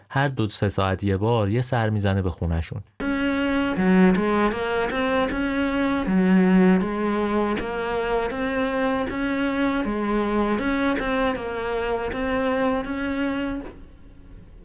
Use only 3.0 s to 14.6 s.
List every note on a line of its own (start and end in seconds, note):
3.00 3.76 C#4
3.76 4.14 F#3
4.15 4.51 G#3
4.51 4.89 A#3
4.90 5.28 C4
5.31 6.06 C#4
6.06 6.80 F#3
6.80 7.56 G#3
7.59 8.30 A#3
8.30 9.06 C4
9.10 9.84 C#4
9.84 10.58 G#3
10.58 10.96 C#4
10.99 11.35 C4
11.35 12.11 A#3
12.12 12.84 C4
12.84 13.60 C#4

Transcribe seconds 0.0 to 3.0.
هر دو سه ساعت یه بار یه سر می‌زنه به خونشون